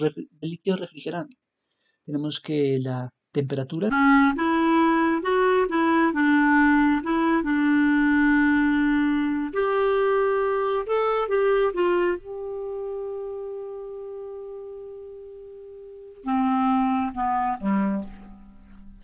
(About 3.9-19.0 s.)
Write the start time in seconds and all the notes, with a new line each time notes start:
3.90 C#4
4.35 E4
5.22 F#4
5.69 E4
6.13 D4
7.03 E4
7.43 D4
9.53 G4
10.86 A4
11.28 G4
11.73 F4
12.17 G4
16.24 C4
17.14 B3
17.60 G3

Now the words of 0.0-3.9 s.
del líquido refrigerante, tenemos que la temperatura